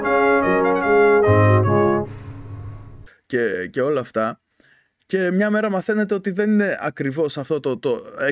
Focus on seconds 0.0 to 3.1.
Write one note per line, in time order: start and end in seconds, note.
0.00 1.22 C#4
0.00 0.44 C#4
0.00 0.42 G#4
0.00 0.41 F5
0.41 0.84 F#3
0.41 0.83 A#4
0.41 0.62 D#5
0.63 0.74 F5
0.75 0.81 F#5
0.81 1.25 G#3
0.81 1.46 G#4
0.81 1.22 F5
1.22 1.66 G#2
1.22 1.65 C4
1.22 1.63 D#5
1.46 1.66 F#4
1.63 2.06 C#3
1.63 2.06 G#3
1.63 2.06 F4
1.63 2.03 C#5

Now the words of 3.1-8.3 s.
και, και όλα αυτά. Και μια μέρα μαθαίνετε ότι δεν είναι ακριβώς αυτό το, το